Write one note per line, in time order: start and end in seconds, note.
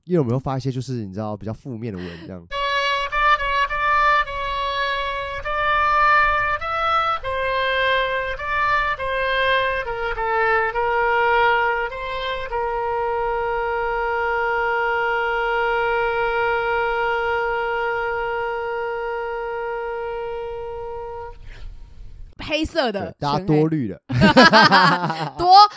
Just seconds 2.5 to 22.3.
2.50 3.09 C#5
3.11 3.38 D5
3.38 3.67 C#5
3.69 4.25 D5
4.25 5.43 C#5
5.44 6.59 D5
6.59 7.18 E5
7.23 8.37 C5
8.37 8.96 D5
8.98 9.85 C5
9.85 10.15 A#4
10.16 10.73 A4
10.73 11.90 A#4
11.90 12.49 C5
12.50 21.32 A#4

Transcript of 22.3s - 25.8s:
黑色的，，大家多虑了，多